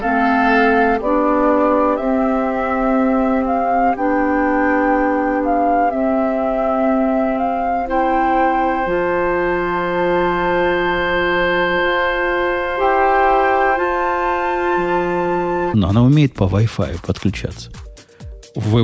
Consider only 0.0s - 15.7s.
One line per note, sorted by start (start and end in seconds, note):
0.00 1.00 A3
0.00 0.99 C4
0.00 0.97 A4
0.00 0.99 F5
0.97 1.98 B3
0.97 7.86 G4
0.97 1.96 D5
1.04 2.00 D4
1.96 3.95 C4
1.96 3.96 C4
1.96 3.43 E5
3.46 3.95 F5
3.95 5.91 B3
3.95 5.90 D4
3.95 5.43 G5
5.44 5.90 F5
5.90 7.86 C4
5.90 8.86 C4
5.90 7.37 E5
7.37 7.86 F5
7.86 8.84 E4
7.86 15.74 C5
7.86 8.87 G5
8.84 11.81 F3
8.84 12.76 F4
8.84 12.79 A5
11.81 12.79 F4
12.76 13.77 E4
12.76 13.74 G4
12.76 13.77 G5
13.75 15.72 F4
13.75 14.76 F4
13.75 15.74 A5
14.76 15.74 F3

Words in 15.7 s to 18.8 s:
но она умеет по Wi-Fi подключаться. Вы,